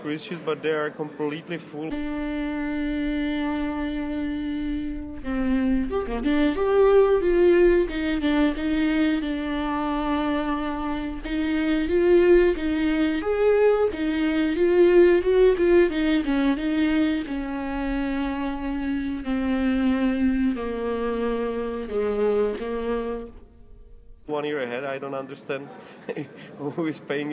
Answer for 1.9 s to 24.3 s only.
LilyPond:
\new Staff \with { instrumentName = "viola" } { \time 4/4 \tempo 4 = 90 d'1~ | d'4 c'4 g'16 ais16 d'8 g'4 | f'4 dis'8 d'8 dis'4 d'4~ | d'2 dis'4 f'4 |
dis'4 gis'4 dis'4 f'4 | fis'8 f'8 dis'8 cis'8 dis'4 cis'4~ | cis'2 c'2 | ais2 gis4 ais4 | }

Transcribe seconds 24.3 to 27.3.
one year ahead. I don't understand who is paying